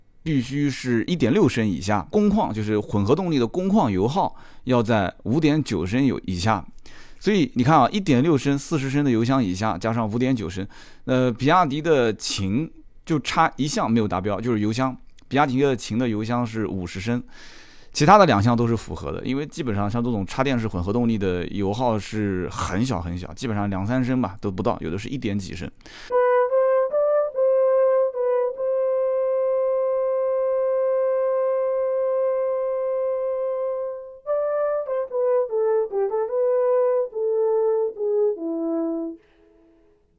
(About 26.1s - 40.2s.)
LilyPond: \new Staff \with { instrumentName = "horn" } { \time 4/4 \tempo 4 = 147 b'4 c''4 d''4 c''4~ | c''4 b'4 c''2~ | c''1~ | c''1~ |
c''1 | d''4. c''8 b'4 a'4 | g'8 a'8 b'2 a'4~ | a'4 gis'4 e'2 | }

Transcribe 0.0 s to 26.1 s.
必须是一点六升以下，工况就是混合动力的工况油耗要在五点九升有以下。所以你看啊，一点六升四十升的油箱以下，加上五点九升，呃，比亚迪的秦就差一项没有达标，就是油箱。比亚迪的秦的油箱是五十升，其他的两项都是符合的，因为基本上像这种插电式混合动力的油耗是很小很小，基本上两三升吧都不到，有的是一点几升。